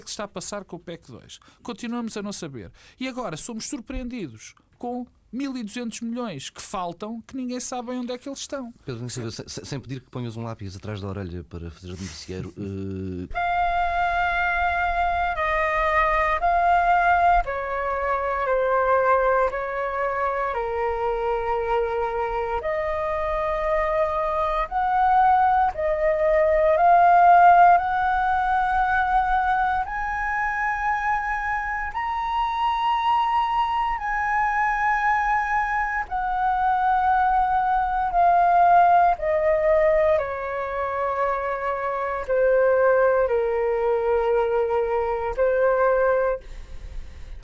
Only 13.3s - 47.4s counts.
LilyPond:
\new Staff \with { instrumentName = "flute" } { \time 4/4 \tempo 4 = 58 f''2 dis''4 f''4 | cis''4 c''4 cis''4 ais'4~ | ais'4 dis''2 fis''4 | dis''4 f''4 fis''2 |
gis''2 ais''2 | gis''2 fis''2 | f''4 dis''4 cis''2 | c''4 ais'2 c''4 | }